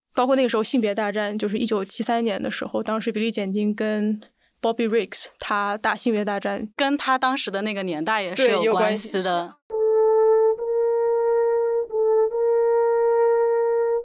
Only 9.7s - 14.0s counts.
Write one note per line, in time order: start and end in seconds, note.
9.70 10.57 A4
10.58 11.88 A#4
11.89 12.30 A4
12.30 14.04 A#4